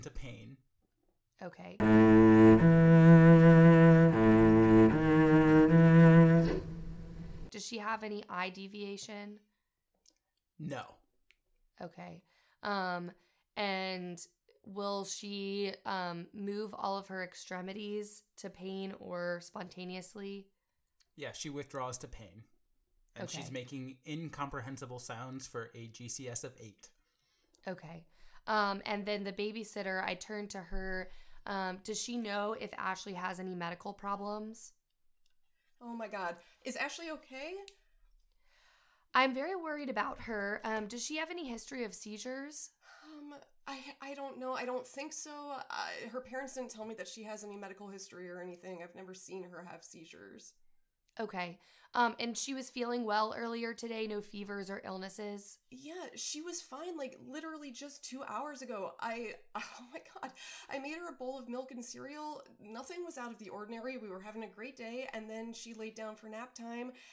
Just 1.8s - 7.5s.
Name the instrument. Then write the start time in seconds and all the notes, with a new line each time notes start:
cello
1.80 A2
2.60 E3
4.12 A2
4.92 D#3
5.69 E3